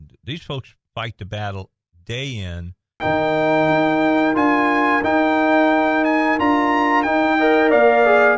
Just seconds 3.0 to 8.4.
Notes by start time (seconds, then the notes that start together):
3.00 D#3 D#4 A#4 G5
3.68 D#4
4.34 D4 F4 G#5
5.03 D#4 G5
6.04 G#5
6.38 D4 F4 A#5
7.02 D#4 G5
7.37 A#4 D#5
7.70 A#3 D5 F5
8.05 G#4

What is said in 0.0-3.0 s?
these folks fight the battle day in